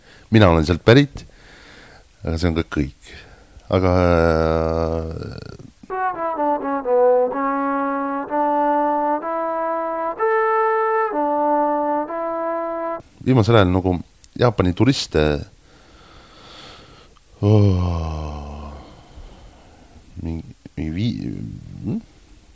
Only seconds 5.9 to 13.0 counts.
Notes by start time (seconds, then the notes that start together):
5.90 F#4
6.14 E4
6.36 D4
6.61 C#4
6.83 B3
7.32 C#4
8.28 D4
9.21 E4
10.18 A4
11.12 D4
12.07 E4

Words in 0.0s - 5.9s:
mina olen sealt pärit, aga see on ka kõik. aga äh,